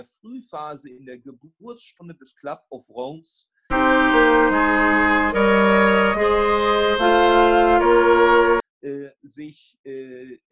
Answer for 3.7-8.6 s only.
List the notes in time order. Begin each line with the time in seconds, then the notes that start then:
3.70 C4 D#4 G4 C5
4.12 A#3
4.50 G#3 G#4
5.32 G3 A#4 C#5 D#5
6.14 G#3 G#4
6.21 C5
6.98 A3 F4 F5
7.79 A#3 A#4 C#5